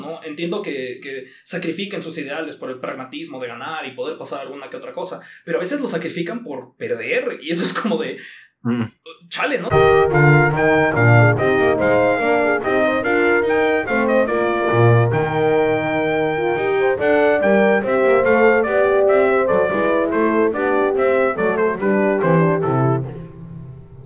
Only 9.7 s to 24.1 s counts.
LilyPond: <<
  \new Staff \with { instrumentName = "trumpet" } { \time 4/4 \tempo 4 = 144 dis''4 f''4 g''4 f''4 | dis''4 f''2 dis''4 | f''4 g''4 f''8 dis''8 d''4~ | d''4 g''2.~ |
g''4. fis''4 g''4 e''8~ | e''8 f''4 d''4 e''4 d''8~ | d''4 c''4 d''4 e''4 | d''8 c''8 b'4 c''4 a'4 | }
  \new Staff \with { instrumentName = "horn" } { \time 4/4 ais'2.~ ais'8 gis'8 | g'4 c''4 ais'8 gis'8 g'8 c''8 | ais'2 c''4 ais'4~ | ais'1~ |
ais'4 c''8 d''2 c''8~ | c''4. d''4. c''4 | b'4 a'4 g'2 | a'4 g'2. | }
  \new Staff \with { instrumentName = "horn" } { \time 4/4 g'4 f'4 dis'4 d'4 | dis'2 d'4 dis'4 | f'4 dis'4 c'4 f'4~ | f'4 dis'2. |
f'8 g'4 a'4 ais'4 g'8~ | g'8 a'4 g'2 a'8 | e'2 d'4 c'4 | a4 d'4 c'8 d'8 e'4 | }
  \new Staff \with { instrumentName = "double bass" } { \time 4/4 dis4 d4 dis4 ais,4 | c'8 ais8 gis4 ais4 c'4 | d'4 dis'4 a4 ais4 | ais,4 dis2.~ |
dis8 dis'4 d'4 g4 c'8 | ais8 a4 b4 c'4 fis8 | gis4 a4 b4 c'4 | fis4 g4 e4 c4 | }
>>